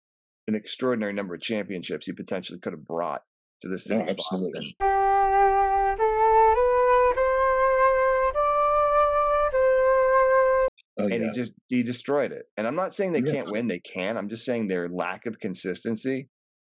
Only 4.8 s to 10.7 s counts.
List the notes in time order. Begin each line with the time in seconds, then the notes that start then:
4.80 G4
5.98 A4
6.54 B4
7.15 C5
8.33 D5
9.52 C5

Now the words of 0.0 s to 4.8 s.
an extraordinary number of championships he potentially could have brought to the city of Boston.